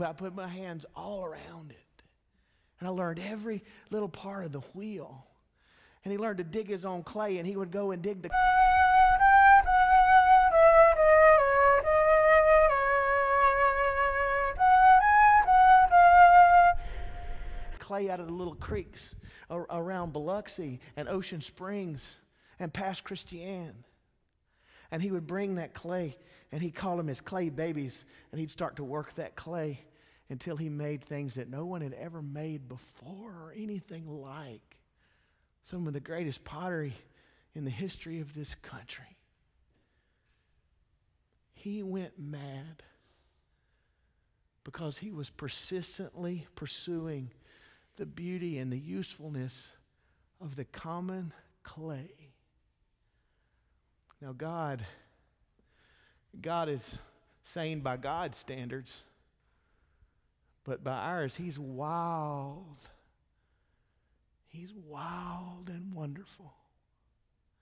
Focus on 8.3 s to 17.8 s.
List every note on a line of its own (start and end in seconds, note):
8.30 9.18 F#5
9.18 9.62 G5
9.65 10.51 F#5
10.51 10.94 E5
10.95 11.37 D#5
11.37 11.81 C#5
11.82 12.68 D#5
12.68 14.54 C#5
14.57 15.00 F#5
15.00 15.43 G#5
15.45 15.88 F#5
15.89 16.77 F5